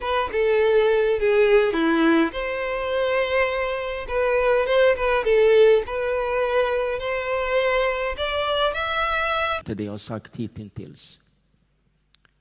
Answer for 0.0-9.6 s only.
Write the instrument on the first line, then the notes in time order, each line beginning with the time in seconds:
violin
0.01 B4
0.32 A4
1.19 G#4
1.73 E4
2.31 C5
4.08 B4
4.66 C5
4.96 B4
5.24 A4
5.86 B4
6.99 C5
8.17 D5
8.73 E5